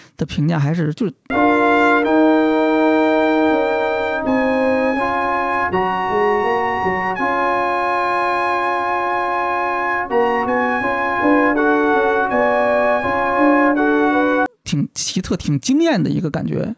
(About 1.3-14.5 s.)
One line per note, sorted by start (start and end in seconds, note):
1.30 2.04 D4
1.30 2.03 F4
1.30 4.24 A#4
1.30 2.03 F5
2.03 4.96 D#4
2.03 3.50 D#4
2.03 4.24 G5
3.50 4.23 C#4
4.25 4.93 C4
4.25 4.99 C5
4.25 5.71 G#5
4.93 5.67 C#4
4.93 5.72 F4
4.93 11.20 C#5
5.71 6.07 F#3
5.71 7.18 F#4
5.71 7.15 A#5
6.09 6.43 G#3
6.43 6.80 A#3
6.83 7.18 F#3
7.15 10.10 C#4
7.15 10.09 F4
7.15 10.07 G#5
10.09 10.45 A#3
10.09 10.82 F#4
10.09 10.46 A#5
10.45 10.80 B3
10.45 11.55 G#5
10.80 11.17 C#4
10.80 11.55 F4
11.20 11.93 D4
11.20 11.53 B4
11.53 13.02 F#4
11.53 12.26 A4
11.53 12.28 F#5
11.93 12.30 C#4
12.29 13.04 B3
12.29 13.02 D5
12.29 13.75 G#5
13.02 13.37 C#4
13.02 13.75 F4
13.02 13.75 C#5
13.37 14.46 D4
13.75 14.46 F#4
13.75 14.11 A4
13.75 14.46 F#5
14.11 14.46 B4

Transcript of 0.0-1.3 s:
的评价还是就是